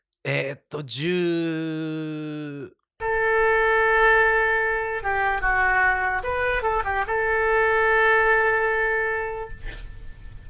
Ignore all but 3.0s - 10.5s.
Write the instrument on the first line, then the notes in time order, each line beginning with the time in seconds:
oboe
3.00 A4
5.02 G4
5.41 F#4
6.23 B4
6.62 A4
6.84 G4
7.07 A4